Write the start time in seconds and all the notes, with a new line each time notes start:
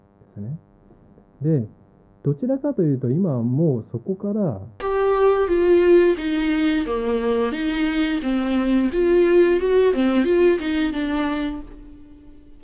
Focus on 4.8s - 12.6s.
4.80 G4
5.47 F4
6.17 D#4
6.86 A#3
7.52 D#4
8.22 C4
8.92 F4
9.60 F#4
9.93 C4
10.24 F4
10.59 D#4
10.92 D4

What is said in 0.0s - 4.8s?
すね。で、どちらかというと今はもうそこから